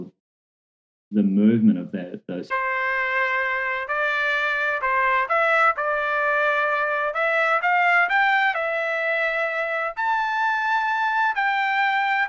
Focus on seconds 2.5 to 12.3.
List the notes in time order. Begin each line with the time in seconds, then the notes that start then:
2.50 C5
3.88 D5
4.81 C5
5.28 E5
5.76 D5
7.13 E5
7.62 F5
8.09 G5
8.54 E5
9.96 A5
11.35 G5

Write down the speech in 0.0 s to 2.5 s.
of the movement of that those